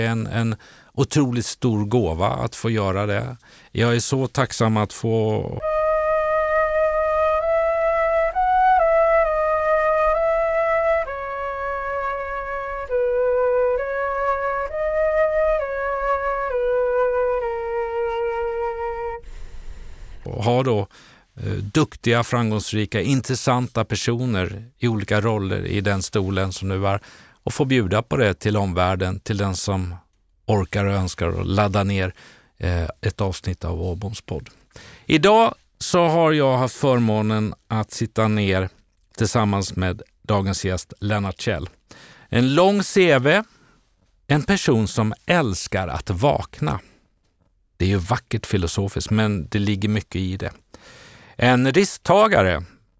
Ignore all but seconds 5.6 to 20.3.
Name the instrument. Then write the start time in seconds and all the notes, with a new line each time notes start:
flute
5.60 D#5
7.40 E5
8.33 F#5
8.79 E5
9.24 D#5
10.14 E5
11.05 C#5
12.89 B4
13.77 C#5
14.69 D#5
15.59 C#5
16.50 B4
17.40 A#4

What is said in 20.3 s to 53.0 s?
ha då duktiga, framgångsrika, intressanta personer i olika roller i den stolen som nu är och få bjuda på det till omvärlden, till den som orkar och önskar och ladda ner eh, ett avsnitt av Åboms podd. Idag så har jag haft förmånen att sitta ner tillsammans med dagens gäst Lennart Kjell. En lång CV en person som älskar att vakna. Det är ju vackert filosofiskt, men det ligger mycket i det. En risktagare